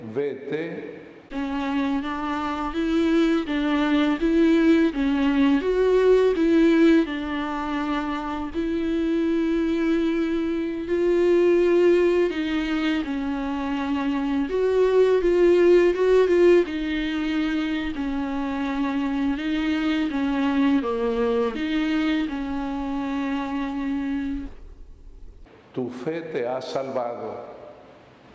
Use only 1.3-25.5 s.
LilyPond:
\new Staff \with { instrumentName = "viola" } { \time 4/4 \tempo 4 = 83 cis'4 d'4 e'4 d'4 | e'4 cis'4 fis'4 e'4 | d'2 e'2~ | e'4~ e'16 f'2 dis'8.~ |
dis'16 cis'2 fis'4 f'8.~ | f'16 fis'8 f'8 dis'4.~ dis'16 cis'4~ | cis'4 dis'4 cis'4 ais4 | dis'4 cis'2. | }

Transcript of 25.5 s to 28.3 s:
tu fe te ha salvado.